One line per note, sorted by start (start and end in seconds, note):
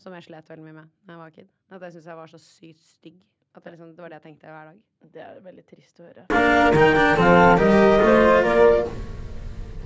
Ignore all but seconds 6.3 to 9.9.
6.30 6.73 A#3
6.30 6.73 D4
6.30 7.15 A#4
6.30 6.72 F5
6.73 7.15 D#3
6.73 6.95 D#4
6.73 7.18 G5
6.95 7.16 D4
7.15 7.57 F3
7.15 7.57 C4
7.15 7.57 A4
7.15 7.58 F5
7.57 7.99 G3
7.57 7.99 G4
7.57 7.99 A#4
7.57 8.42 D#5
7.99 8.43 A3
7.99 8.84 F4
8.05 8.42 C5
8.42 8.86 A#3
8.42 8.84 A#4
8.42 8.85 D5